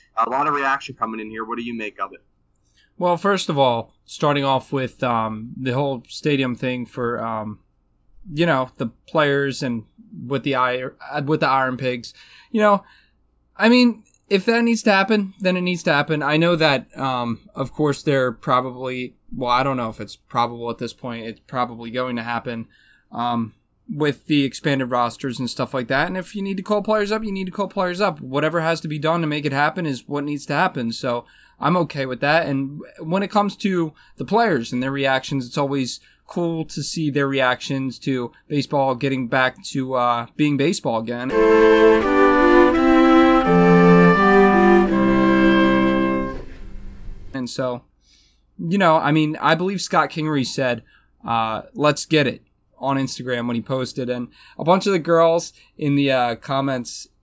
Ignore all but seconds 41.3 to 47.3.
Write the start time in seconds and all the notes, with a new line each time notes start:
41.30 A3 E4 A4 C5
42.00 B3 D4 G4 D5
42.40 F4
42.71 C4 E4 E5
43.44 F3 A4 D5
44.14 G3 B3 G4
44.53 F4
44.87 C3 G3 E4 C5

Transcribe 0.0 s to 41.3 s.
a lot of reaction coming in here. What do you make of it? Well, first of all, starting off with um, the whole stadium thing for, um, you know, the players and with the with the Iron Pigs, you know, I mean, if that needs to happen, then it needs to happen. I know that, um, of course, they're probably well, I don't know if it's probable at this point. It's probably going to happen um, with the expanded rosters and stuff like that. And if you need to call players up, you need to call players up. Whatever has to be done to make it happen is what needs to happen. So I'm okay with that. And when it comes to the players and their reactions, it's always cool to see their reactions to baseball getting back to uh, being baseball again.